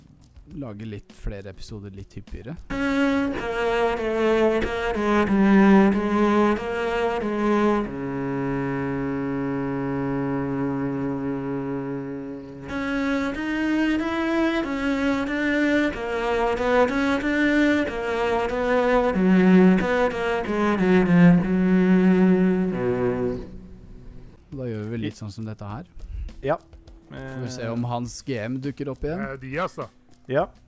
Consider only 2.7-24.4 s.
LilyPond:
\new Staff \with { instrumentName = "cello" } { \time 4/4 \tempo 4 = 93 cis'4 ais4 a4 ais8 gis8 | g4 gis4 ais4 gis4 | cis1~ | cis2.~ cis8 cis'8~ |
cis'8 dis'4 e'4 cis'4 d'8~ | d'8 ais4 b8 cis'8 d'4 ais8~ | ais8 b4 fis4 b8 ais8 gis8 | fis8 f8 fis2 b,4 | }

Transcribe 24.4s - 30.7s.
Og da gjør vi litt sånn som dette her. Ja. Får vi se om Hans GM dukker opp igjen. Eh, Dias, da. Ja.